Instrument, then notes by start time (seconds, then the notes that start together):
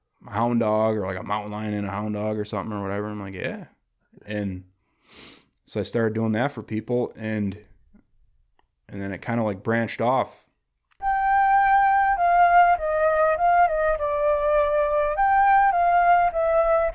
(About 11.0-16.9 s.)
flute
11.00 G5
12.17 F5
12.77 D#5
13.37 F5
13.67 D#5
13.98 D5
15.16 G5
15.71 F5
16.32 E5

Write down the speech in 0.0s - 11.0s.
hound dog or like a mountain lion and a hound dog or something or whatever. I'm like, yeah. And So I started doing that for people and and then it kind of like branched off